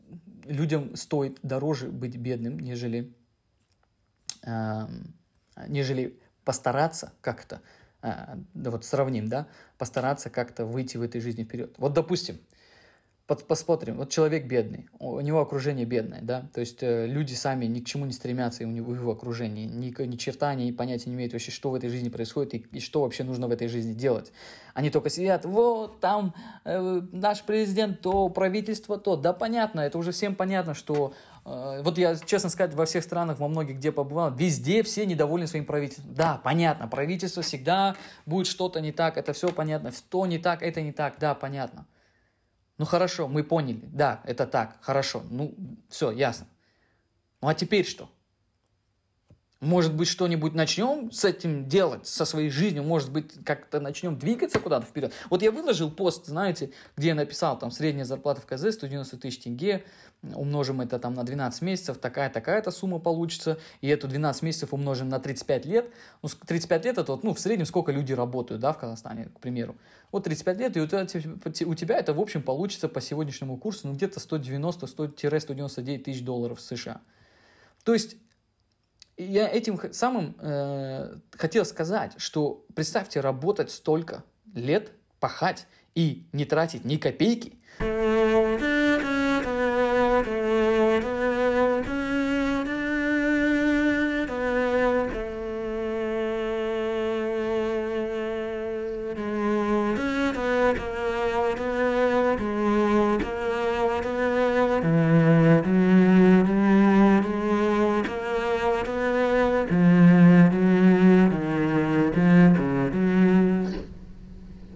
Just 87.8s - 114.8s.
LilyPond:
\new Staff \with { instrumentName = "cello" } { \time 4/4 \tempo 4 = 74 a4 d'8 cis'8 b4 a4 | b4 cis'4 d'2 | b4 a2.~ | a2 gis4 cis'8 b8 |
ais4 b4 gis4 ais4 | b4 e4 fis4 g4 | gis4 ais4 b4 f4 | fis4 dis4 f8 cis8 fis4 | }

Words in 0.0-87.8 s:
людям стоит дороже быть бедным, нежели, нежели постараться как-то, э, вот сравним, да, постараться как-то выйти в этой жизни вперед. Вот, допустим, посмотрим, вот человек бедный, у него окружение бедное, да, то есть э, люди сами ни к чему не стремятся и у него в его окружении, ни, ни черта, ни понятия не имеют вообще, что в этой жизни происходит и, и что вообще нужно в этой жизни делать. Они только сидят, вот там э, наш президент то, правительство то, да понятно, это уже всем понятно, что э, вот я, честно сказать, во всех странах, во многих, где побывал, везде все недовольны своим правительством. Да, понятно, правительство всегда будет что-то не так, это все понятно, что не так, это не так, да, понятно. Ну хорошо, мы поняли, да, это так, хорошо, ну все, ясно. Ну а теперь что? Может быть, что-нибудь начнем с этим делать, со своей жизнью, может быть, как-то начнем двигаться куда-то вперед. Вот я выложил пост, знаете, где я написал, там, средняя зарплата в КЗ 190 тысяч тенге, умножим это там на 12 месяцев, такая-такая-то сумма получится, и эту 12 месяцев умножим на 35 лет. Ну, 35 лет это вот, ну, в среднем сколько люди работают, да, в Казахстане, к примеру. Вот 35 лет, и у тебя, у тебя это, в общем, получится по сегодняшнему курсу, ну, где-то 190-199 тысяч долларов США. То есть я этим самым э, хотел сказать, что представьте, работать столько лет, пахать и не тратить ни копейки,